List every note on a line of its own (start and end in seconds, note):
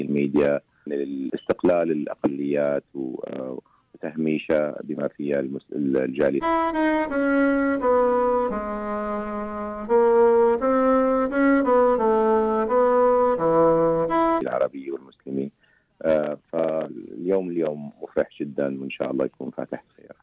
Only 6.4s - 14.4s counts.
6.41 6.73 E4
6.73 7.08 D#4
7.09 7.79 C#4
7.80 8.50 B3
8.50 9.88 G#3
9.88 10.57 A#3
10.60 11.29 C4
11.30 11.63 C#4
11.63 11.97 B3
11.97 12.67 A3
12.67 13.37 B3
13.37 14.07 E3
14.08 14.41 E4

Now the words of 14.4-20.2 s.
العربية والمسلمين. آه فاليوم اليوم مفرح جدا وإن شاء الله يكون فاتح خير.